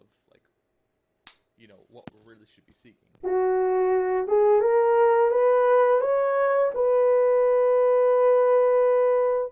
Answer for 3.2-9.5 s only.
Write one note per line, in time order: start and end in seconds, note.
3.24 4.27 F#4
4.27 4.61 G#4
4.61 5.30 A#4
5.30 6.00 B4
6.00 6.71 C#5
6.74 9.52 B4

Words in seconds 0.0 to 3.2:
of like you know what we really should be seeking